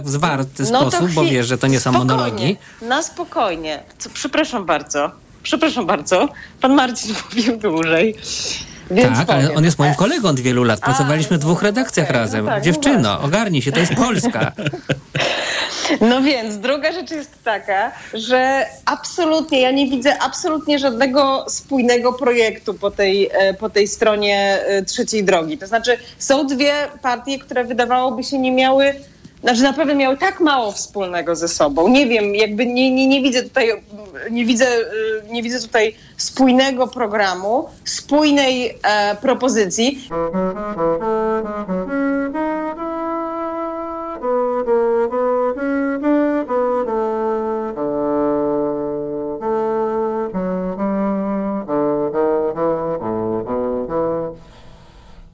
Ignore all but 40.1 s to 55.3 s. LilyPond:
\new Staff \with { instrumentName = "bassoon" } { \time 4/4 \tempo 4 = 135 e8 fis8 gis8 e8 a4 gis8 fis8 | cis'4 dis'4 e'2~ | e'4~ e'16 b4 ais4 b8.~ | b16 cis'4 d'4 b4 a8.~ |
a4~ a16 d2~ d8.~ | d4 a2 fis4 | g2 d4 dis4 | e4 a,4 b,4 e4 | }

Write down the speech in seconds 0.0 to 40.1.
w zwarty No to sposób, bo wiesz, że to nie są spokojnie, monologi. Na spokojnie. Co, przepraszam bardzo. Przepraszam bardzo. Pan Marcin mówił dłużej. Więc tak, ale powiem. on jest moim kolegą od wielu lat. Pracowaliśmy w dwóch redakcjach razem. no tak, no Dziewczyno, ogarnij się, to jest Polska. No więc druga rzecz jest taka, że absolutnie, ja nie widzę absolutnie żadnego spójnego projektu po tej, e, po tej stronie e, trzeciej drogi. To znaczy są dwie partie, które wydawałoby się nie miały, znaczy naprawdę miały tak mało wspólnego ze sobą. Nie wiem, jakby nie, nie, nie widzę tutaj, nie widzę, e, nie widzę tutaj spójnego programu, spójnej e, propozycji.